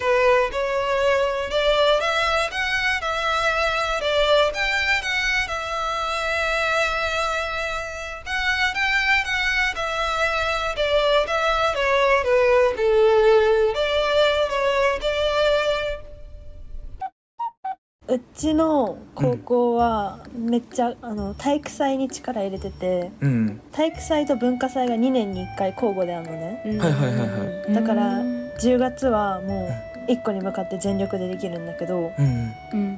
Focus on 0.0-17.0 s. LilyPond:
\new Staff \with { instrumentName = "violin" } { \time 4/4 \tempo 4 = 120 b'4 cis''2 d''4 | e''4 fis''4 e''2 | d''4 g''4 fis''4 e''4~ | e''1~ |
e''8 fis''4 g''4 fis''4 e''8~ | e''4. d''4 e''4 cis''8~ | cis''8 b'4 a'2 d''8~ | d''4 cis''4 d''2 | }